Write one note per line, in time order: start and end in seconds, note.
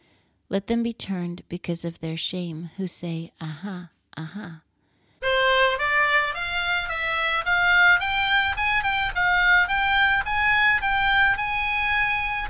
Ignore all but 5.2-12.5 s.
5.22 5.78 C5
5.78 6.34 D5
6.34 6.88 F5
6.88 7.44 E5
7.45 7.99 F5
7.99 8.55 G5
8.56 8.83 G#5
8.83 9.11 G5
9.15 9.67 F5
9.67 10.23 G5
10.25 10.81 G#5
10.81 11.37 G5
11.37 12.49 G#5